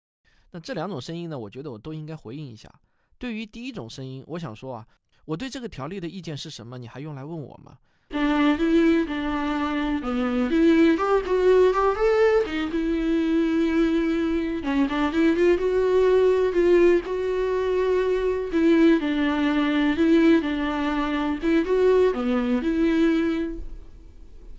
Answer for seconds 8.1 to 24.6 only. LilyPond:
\new Staff \with { instrumentName = "viola" } { \time 4/4 \tempo 4 = 124 d'4 e'4 d'2 | b4 e'4 g'8 fis'4 g'8 | a'4 dis'8 e'2~ e'8~ | e'4. cis'8 d'8 e'8 f'8 fis'8~ |
fis'4. f'4 fis'4.~ | fis'4. e'4 d'4.~ | d'8 e'4 d'2 e'8 | fis'4 b4 e'2 | }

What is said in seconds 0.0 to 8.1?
那这两种声音呢，我觉得我都应该回应一下。对于第一种声音，我想说啊，我对这个条例的意见是什么？你还用来问我吗？